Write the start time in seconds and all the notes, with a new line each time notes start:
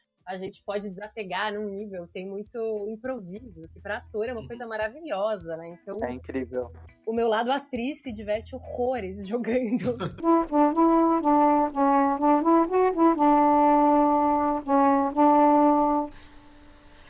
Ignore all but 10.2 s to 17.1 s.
10.20 E4
10.49 D4
10.72 E4
11.20 D4
11.71 C#4
12.18 D4
12.42 E4
12.67 F#4
12.93 E4
13.15 D4
14.63 C#4
15.12 D4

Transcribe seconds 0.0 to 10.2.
a gente pode desapegar num nível, tem muito improviso, que para ator é uma coisa maravilhosa, né? Então, é incrível. O meu lado atriz se diverte horrores jogando